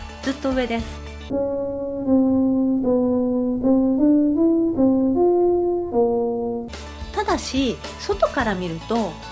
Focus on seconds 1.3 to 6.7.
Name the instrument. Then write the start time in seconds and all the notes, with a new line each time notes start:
tuba
1.30 C#4
2.05 C4
2.83 B3
3.63 C4
3.97 D4
4.35 E4
4.76 C4
5.15 F4
5.91 A#3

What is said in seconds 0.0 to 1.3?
ずっと上です。